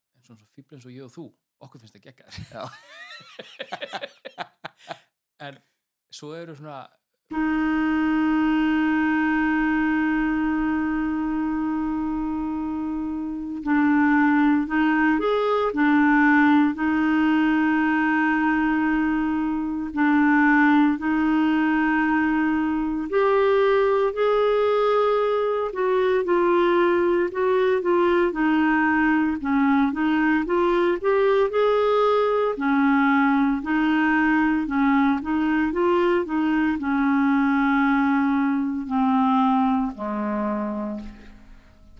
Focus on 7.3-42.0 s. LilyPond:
\new Staff \with { instrumentName = "clarinet" } { \time 4/4 \tempo 4 = 57 dis'1~ | dis'2 d'4 dis'8 gis'8 | d'4 dis'2. | d'4 dis'2 g'4 |
gis'4. fis'8 f'4 fis'8 f'8 | dis'4 cis'8 dis'8 f'8 g'8 gis'4 | cis'4 dis'4 cis'8 dis'8 f'8 dis'8 | cis'2 c'4 gis4 | }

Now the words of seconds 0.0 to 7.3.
eins og fíbl eins og ég og þú. Okkur finnst geggar já, en svo eru svona